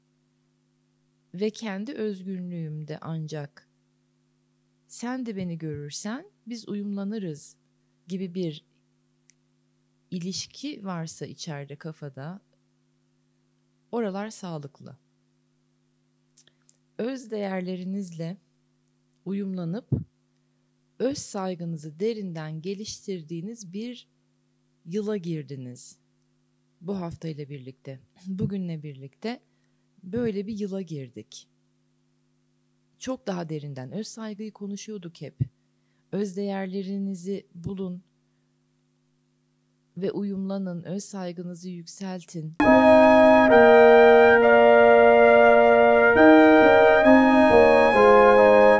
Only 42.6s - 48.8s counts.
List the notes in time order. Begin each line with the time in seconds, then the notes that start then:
42.60 C4 D#4 D#5 G#5
43.49 A#3 A#4 G5
44.41 D5 F5
46.15 D#4 D#5 G5
46.61 C#4
47.03 C4 D#4 G#5
47.49 A#3 C#5
47.92 G#3 F4 C5
48.36 D#4